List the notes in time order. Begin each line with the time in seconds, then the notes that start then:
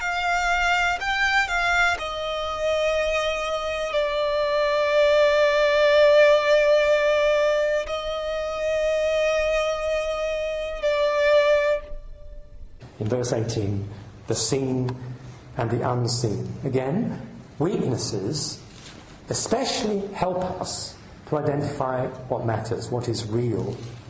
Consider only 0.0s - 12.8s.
0.00 F5
1.00 G5
1.48 F5
1.99 D#5
3.93 D5
7.86 D#5
10.82 D5